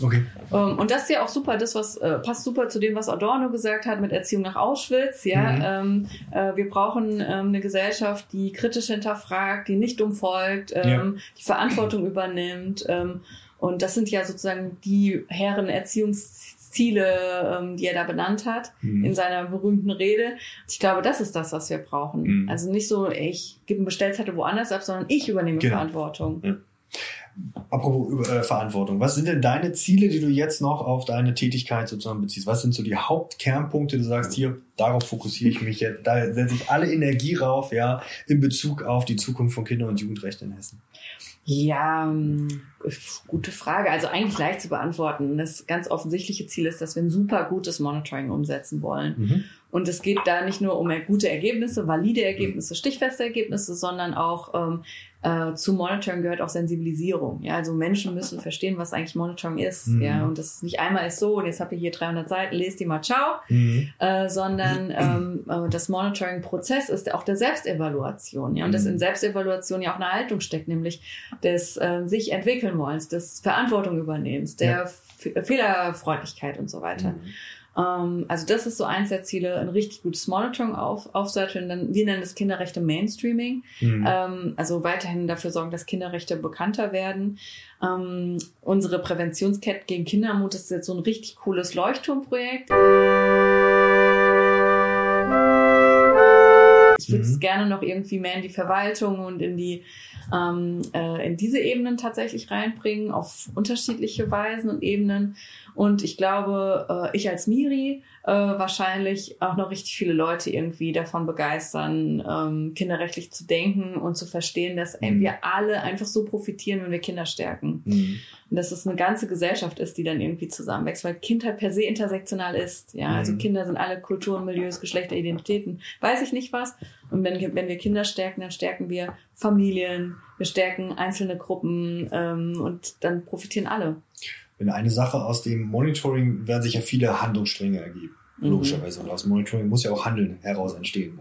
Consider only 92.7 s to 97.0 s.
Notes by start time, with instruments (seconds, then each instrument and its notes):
92.70 tuba G3, trombone G4, horn B4, trumpet D5
95.25 tuba C4, horn C5, trumpet E5
96.11 tuba A3, trombone A4, trumpet F#5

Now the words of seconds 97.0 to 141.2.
Ich würde es mhm. gerne noch irgendwie mehr in die Verwaltung und in die ähm, äh, in diese Ebenen tatsächlich reinbringen, auf unterschiedliche Weisen und Ebenen. Und ich glaube, äh, ich als Miri äh, wahrscheinlich auch noch richtig viele Leute irgendwie davon begeistern, ähm, kinderrechtlich zu denken und zu verstehen, dass mhm. wir alle einfach so profitieren, wenn wir Kinder stärken. Mhm. Und dass es eine ganze Gesellschaft ist, die dann irgendwie zusammenwächst, weil Kindheit per se intersektional ist. Ja, also mhm. Kinder sind alle Kulturen, Milieus, Geschlechter, Identitäten, weiß ich nicht was. Und wenn, wenn wir Kinder stärken, dann stärken wir Familien, wir stärken einzelne Gruppen ähm, und dann profitieren alle. Wenn eine Sache aus dem Monitoring werden sich ja viele Handlungsstränge ergeben. Mhm. Logischerweise. Und aus Monitoring muss ja auch Handeln heraus entstehen.